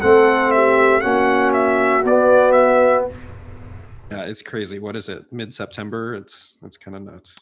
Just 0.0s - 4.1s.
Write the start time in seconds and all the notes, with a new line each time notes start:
0.00 A3 C4 A4 F#5
0.51 G4 E5
1.00 A#3 C#4 F#4 F#5
1.53 E5
2.04 B3 D5
2.52 E5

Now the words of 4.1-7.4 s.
Yeah, it's crazy. What is it? Mid September? It's it's kind of nuts.